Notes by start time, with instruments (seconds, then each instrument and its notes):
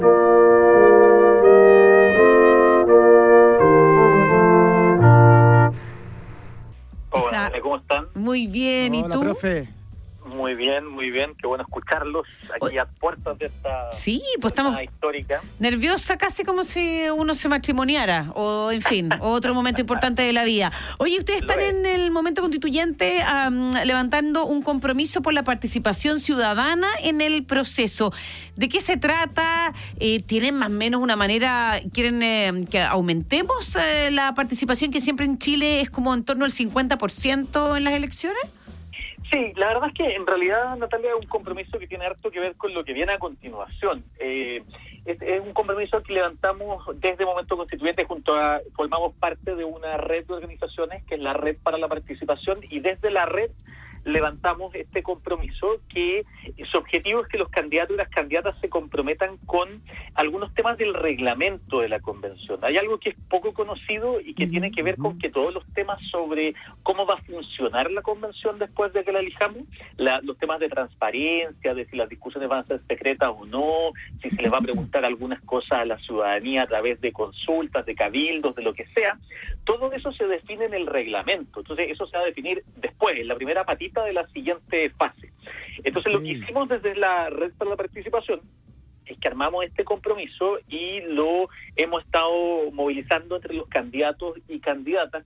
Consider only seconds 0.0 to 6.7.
0.00 trombone A#3, tuba A#3, horn F4, trumpet D5
0.73 tuba G#3
1.39 tuba G3, horn G4, trumpet D#5
2.14 tuba A3, trombone C4, horn F4
2.85 tuba A#3, trombone A#3, trumpet D5
3.57 tuba D#3, horn G4, trumpet C5
3.93 trombone A3
4.12 trombone G3
4.25 tuba F3, trombone A3, horn F4
4.99 tuba A#2, trombone D4, trumpet A#4